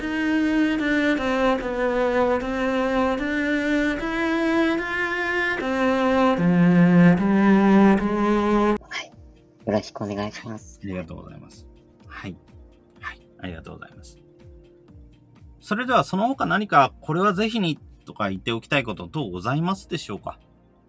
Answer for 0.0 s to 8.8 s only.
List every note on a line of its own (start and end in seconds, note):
0.00 0.79 D#4
0.79 1.17 D4
1.17 1.57 C4
1.61 2.40 B3
2.40 3.18 C4
3.18 3.98 D4
3.99 4.78 E4
4.78 5.58 F4
5.60 6.37 C4
6.37 7.17 F3
7.18 7.98 G3
7.99 8.77 G#3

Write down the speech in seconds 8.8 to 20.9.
はい。よろしくお願いします。ありがとうございます。はい。はい。ありがとうございます。それではその他何かこれはぜひにとか言っておきたいこと等ございますでしょうか？